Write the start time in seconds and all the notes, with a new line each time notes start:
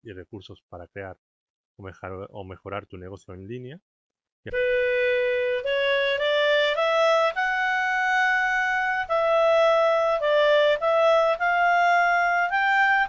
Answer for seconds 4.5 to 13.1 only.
4.52 B4
5.64 C#5
6.18 D5
6.75 E5
7.35 F#5
9.08 E5
10.20 D5
10.80 E5
11.39 F5
12.49 G5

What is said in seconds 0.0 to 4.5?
y recursos para crear o mejorar, o mejorar tu negocio en línea y